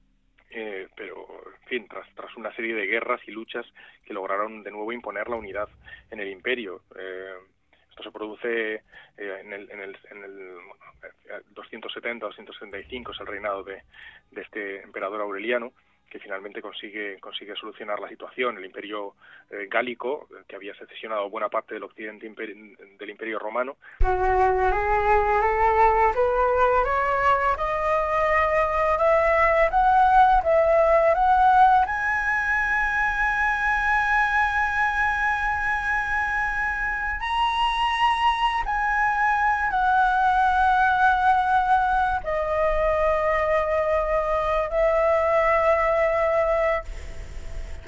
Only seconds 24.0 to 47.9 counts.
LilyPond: \new Staff \with { instrumentName = "flute" } { \time 4/4 \tempo 4 = 84 fis'4 gis'4 a'4 b'4 | cis''4 dis''2 e''4 | fis''4 e''4 fis''4 gis''4~ | gis''1~ |
gis''2~ gis''8 ais''4.~ | ais''8 gis''4. fis''2~ | fis''4. dis''2~ dis''8~ | dis''4 e''2. | }